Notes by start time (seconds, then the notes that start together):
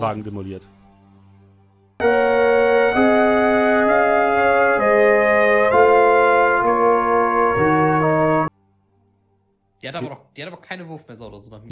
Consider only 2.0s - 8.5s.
2.00 A#3 A#4 C#5 F#5
2.92 C4 G#4 D#5
3.86 C#4 F5
4.34 C#5
4.77 G#3 C5 D#5
5.71 A3 F4 F5
6.61 A#3 A#4 C#5
7.56 D#3 F#4
8.01 D#4